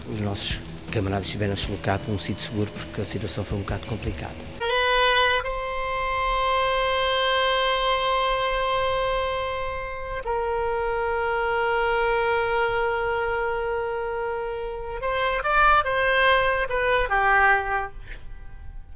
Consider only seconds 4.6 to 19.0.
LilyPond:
\new Staff \with { instrumentName = "oboe" } { \time 4/4 \tempo 4 = 144 b'2 c''2~ | c''1~ | c''1~ | c''4. ais'2~ ais'8~ |
ais'1~ | ais'1~ | ais'4 c''4 d''4 c''4~ | c''4 b'4 g'2 | }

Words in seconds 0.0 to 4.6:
Os nossos camaradas estiveram a se deslocar para um sítio seguro porque a situação foi um bocado complicada.